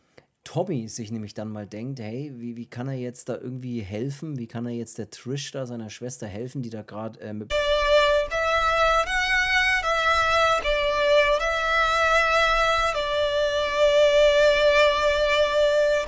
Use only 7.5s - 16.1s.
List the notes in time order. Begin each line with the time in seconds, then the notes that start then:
7.50 D5
8.30 E5
9.06 F#5
9.82 E5
10.63 D5
11.39 E5
12.94 D5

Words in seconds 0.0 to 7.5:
Tommy sich nämlich dann mal denkt, hey, wie, wie kann er jetzt da irgendwie helfen? Wie kann er jetzt der Trish da, seiner Schwester, helfen, die da gerade äh, mit